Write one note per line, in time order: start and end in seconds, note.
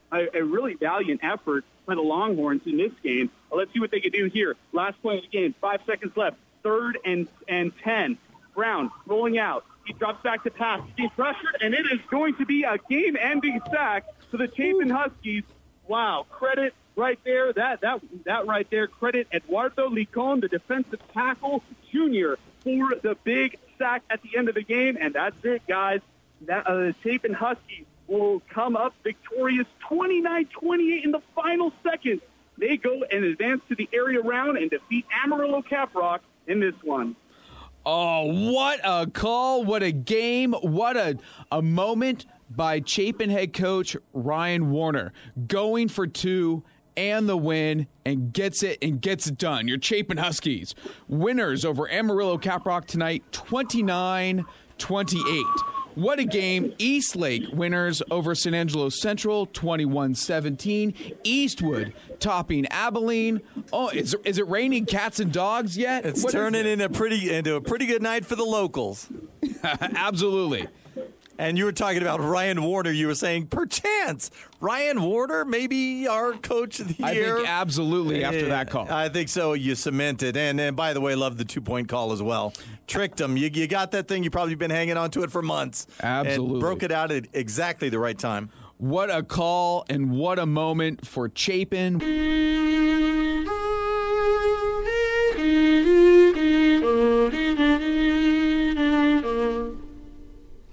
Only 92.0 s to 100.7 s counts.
92.00 93.45 D#4
93.46 94.86 G#4
94.86 95.34 A#4
95.37 95.84 D#4
95.84 96.33 F4
96.35 96.82 D#4
96.82 97.30 A#3
97.32 97.56 D#4
97.56 97.80 D4
97.80 98.75 D#4
98.75 99.23 D4
99.23 99.71 A#3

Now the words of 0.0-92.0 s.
A, a really valiant effort by the Longhorns in this game. Well, let's see what they can do here. Last play of the game, five seconds left. Third and, and 10 Brown rolling out. He drops back to pass. He's pressured, and it is going to be a game-ending sack for the Chapin Huskies. Wow, credit right there. That that that right there. Credit Eduardo Licon, the defensive tackle junior, for the big sack at the end of the game. And that's it, guys. That uh, the Chapin Huskies will come up victorious 29-28 in the final seconds. They go and advance to the area round and defeat Amarillo Caprock in this one. Oh, what a call. What a game. What a, a moment by Chapin head coach Ryan Warner. Going for two and the win and gets it and gets it done. Your Chapin Huskies winners over Amarillo Caprock tonight 29 28. What a game. Eastlake winners over San Angelo Central 21 17. Eastwood topping Abilene. Oh, is, is it raining cats and dogs yet? It's What turning it? in a pretty into a pretty good night for the locals. Absolutely. And you were talking about Ryan Warner. You were saying, perchance, Ryan Warner, maybe our coach of the I year. think absolutely after that call. I think so. You cemented. And, and by the way, love the two point call as well. Tricked him. You, you got that thing. You've probably been hanging on to it for months. Absolutely. And broke it out at exactly the right time. What a call and what a moment for Chapin.